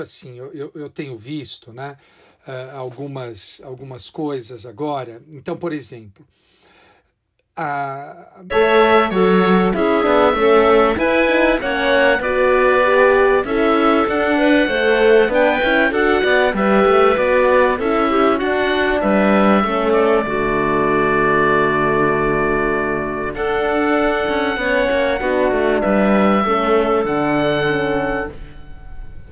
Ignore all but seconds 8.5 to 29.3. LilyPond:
<<
  \new Staff \with { instrumentName = "oboe" } { \time 4/4 \tempo 4 = 97 e''4 cis''4 e''2 | gis''4 fis''4 d''2 | e''4 fis''2 g''4 | fis''4 e''4 d''4 e''4 |
fis''4 e''4. d''4.~ | d''1 | fis''1 | e''2 fis''2 | }
  \new Staff \with { instrumentName = "clarinet" } { \time 4/4 cis''4 a'4 gis'4 a'4 | b'4 cis''4 b'2 | a'4. b'8 c''4 b'4 | a'8 d''8 b'2 a'8 g'8 |
fis'4 b'4 a'4 fis'4~ | fis'1 | a'2 cis''4 fis'4 | b'4 a'2. | }
  \new Staff \with { instrumentName = "horn" } { \time 4/4 a'4 fis'4 e'8 d'8 cis'4 | e'8 dis'8 cis'4 fis'4 g'4 | e'4 d'4 a'4 d'8 e'8 | fis'4 g'4 fis'4 e'4 |
d'2 cis'4 a4~ | a1 | d'2 cis'4 d'4~ | d'4 cis'4 d'4 cis'4 | }
  \new Staff \with { instrumentName = "cello" } { \time 4/4 a4 fis4 cis'8 b8 a4 | e'4 ais4 b2 | cis'4 d'4 a4 b8 cis'8 | d'8 b8 g8 a8 b4 cis'4 |
d'4 g4 a4 d4~ | d1 | d'4. cis'8 b8 ais8 b8 a8 | g4 a4 d2 | }
>>